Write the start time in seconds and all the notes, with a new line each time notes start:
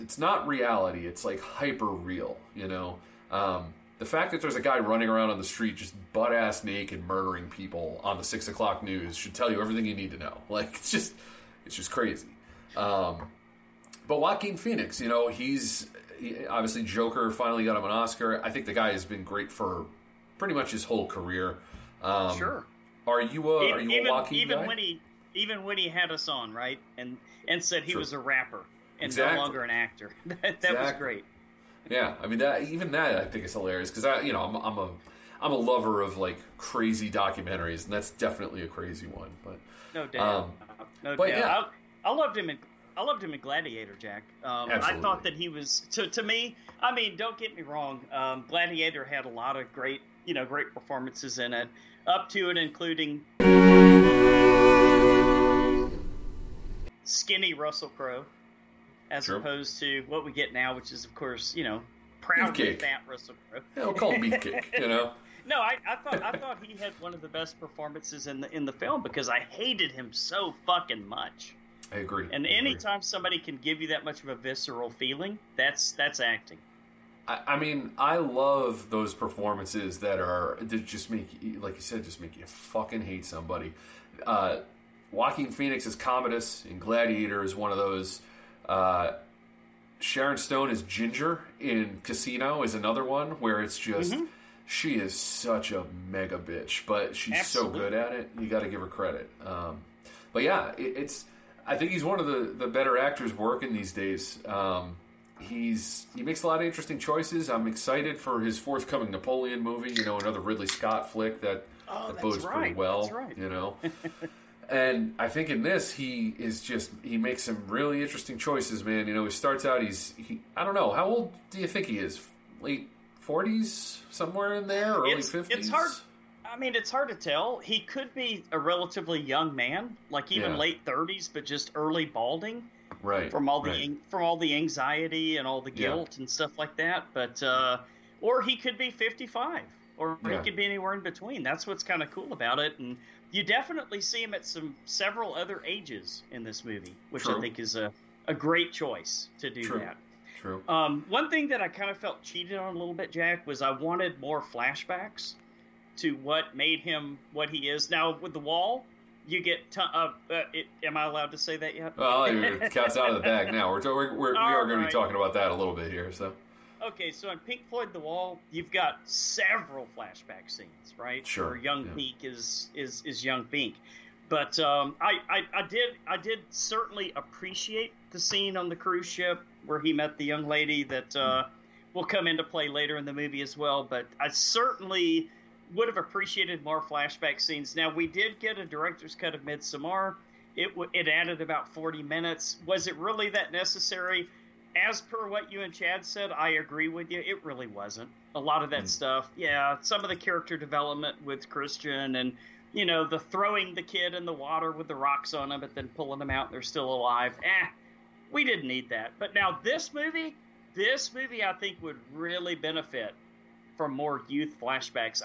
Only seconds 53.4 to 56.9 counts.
53.40 F#3 C#4 F#4 A#4
54.01 B2 D4 B4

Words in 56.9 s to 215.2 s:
skinny Russell Crowe, as Sure. opposed to what we get now, which is of course you know proudly Beefcake. fat Russell Crowe. yeah, we'll call him Beefcake. You know, No, I, I thought I thought he had one of the best performances in the in the film because I hated him so fucking much. I agree. And I agree. anytime somebody can give you that much of a visceral feeling, that's that's acting. I, I mean, I love those performances that are that just make you, like you said, just make you fucking hate somebody. Uh, Joaquin Phoenix as Commodus in Gladiator is one of those. Uh, Sharon Stone as Ginger in Casino is another one where it's just Mm-hmm. she is such a mega bitch, but she's so good at it. You got to give her credit. Um, but yeah, it, it's. I think he's one of the, the better actors working these days. Um, he's he makes a lot of interesting choices. I'm excited for his forthcoming Napoleon movie. You know, another Ridley Scott flick that, Oh, that bodes pretty well. That's right. You know. And I think in this, he is just he makes some really interesting choices, man. You know, he starts out he's he, I don't know how old do you think he is? Late forties, somewhere in there, early fifties. it's hard. I mean, it's hard to tell. He could be a relatively young man, like even Yeah. late thirties, but just early balding. right from all the right. from all the anxiety and all the Yeah. guilt and stuff like that. But uh, or he could be 55, or Yeah. he could be anywhere in between. That's what's kind of cool about it. And you definitely see him at some several other ages in this movie, which True. I think is a a great choice to do True. that. True. Um, one thing that I kind of felt cheated on a little bit, Jack, was I wanted more flashbacks to what made him what he is. Now with the wall, you get. Ton- uh, uh, it, am I allowed to say that yet? Well, the cat's out of the bag now. We're, we're, we're we are going to be talking about that a little bit here. So Okay, so in Pink Floyd The Wall, you've got several flashback scenes, right? Sure, Where young yeah. Pink is is is young Pink. But um, I, I, I did I did certainly appreciate the scene on the cruise ship where he met the young lady that uh, will come into play later in the movie as well. But I certainly would have appreciated more flashback scenes. Now we did get a director's cut of Midsommar. It w- it added about forty minutes. Was it really that necessary? As per what you and Chad said, I agree with you. It really wasn't. A lot of that stuff, yeah, some of the character development with Christian and, you know, the throwing the kid in the water with the rocks on him, but then pulling them out and they're still alive. Eh, we didn't need that. But now this movie, this movie I think would really benefit from more youth flashbacks.